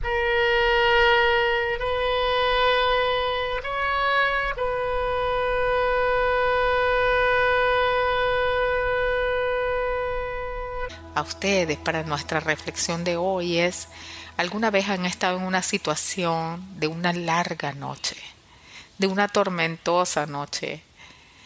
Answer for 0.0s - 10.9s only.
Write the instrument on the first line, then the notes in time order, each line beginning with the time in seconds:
oboe
0.03 A#4
1.79 B4
3.63 C#5
4.56 B4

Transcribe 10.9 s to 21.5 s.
a ustedes para nuestra reflexión de hoy es, ¿alguna vez han estado en una situación de una larga noche, de una tormentosa noche,